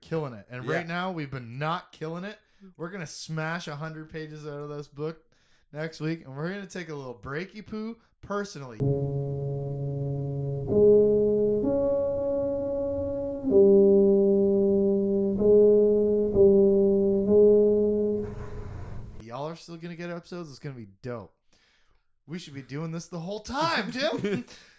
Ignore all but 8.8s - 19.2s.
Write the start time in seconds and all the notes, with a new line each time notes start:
8.80 C#3
10.70 G#3
11.63 C#4
13.50 G3
15.38 G#3
16.34 G3
17.25 G#3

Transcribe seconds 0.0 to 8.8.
killing it. And Yeah. right now, we've been not killing it. We're going to smash 100 pages out of this book next week. And we're going to take a little breaky poo. Personally,